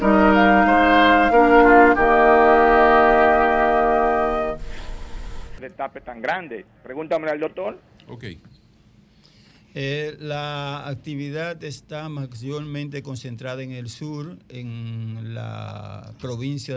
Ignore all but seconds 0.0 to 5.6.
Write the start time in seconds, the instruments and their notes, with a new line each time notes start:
0.00 bassoon G3, clarinet D#4, oboe A#4, flute D#5
0.34 flute F5
0.65 bassoon G#3, oboe C5
1.30 bassoon A#3, clarinet D4, oboe A#4
1.63 oboe F4
1.94 bassoon D#3, clarinet A#3, oboe G4, flute D#5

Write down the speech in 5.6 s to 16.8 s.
destape tan grande. Pregúntame al doctor. Ok. Eh, la actividad está mayormente concentrada en el sur, en la provincia